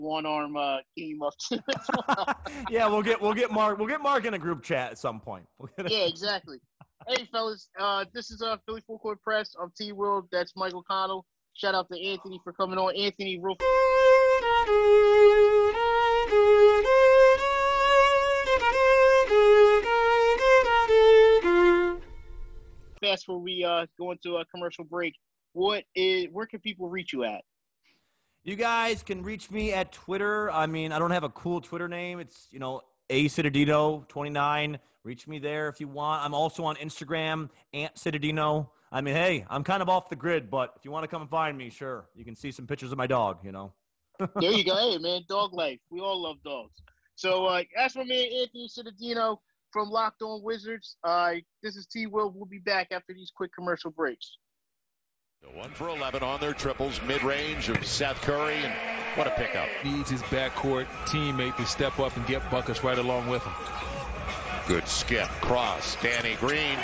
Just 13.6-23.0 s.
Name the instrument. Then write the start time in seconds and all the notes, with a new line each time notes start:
violin
13.60 C5
14.41 A#4
14.66 G#4
15.73 A#4
16.30 G#4
16.84 C5
17.37 C#5
18.46 C5
18.59 A#4
18.72 C5
19.29 G#4
19.83 A#4
20.39 C5
20.64 A#4
20.88 A4
21.43 F4